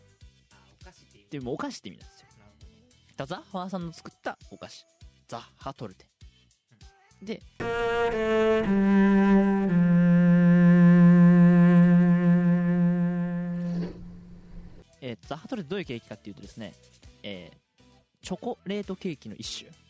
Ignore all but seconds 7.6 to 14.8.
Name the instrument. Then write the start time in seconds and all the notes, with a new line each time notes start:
cello
7.60 A#3
8.12 A3
8.65 G3
9.67 F3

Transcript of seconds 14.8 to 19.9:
えーザッハトルテどういうケーキかっていうとですね、えーチョコレートケーキの一種。